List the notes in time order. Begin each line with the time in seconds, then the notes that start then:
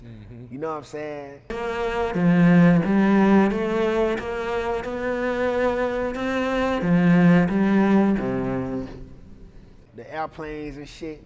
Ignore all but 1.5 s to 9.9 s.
1.50 A#3
2.14 F3
2.85 G3
3.51 A3
4.18 A#3
4.84 B3
6.15 C4
6.81 F3
7.49 G3
8.19 C3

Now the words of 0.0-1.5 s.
Mm-hmm. You know what I'm saying?